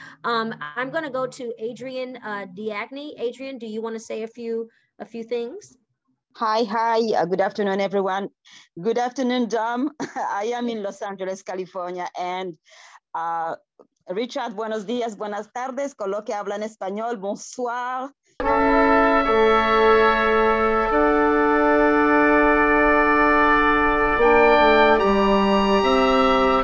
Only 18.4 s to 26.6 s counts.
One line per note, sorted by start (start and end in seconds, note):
18.40 18.61 C#4
18.40 19.27 C#4
18.40 19.24 A4
18.46 20.93 E5
18.61 19.23 E4
19.24 20.90 A3
19.24 24.19 A4
19.24 20.88 C#5
20.90 24.16 D4
20.90 25.82 D5
20.90 24.20 F#5
24.16 24.57 A#3
24.16 24.98 D4
24.16 24.99 G5
24.59 25.00 A3
24.98 25.82 G3
24.98 26.62 G4
24.98 26.63 A#5
25.82 26.63 C4
25.82 26.63 E5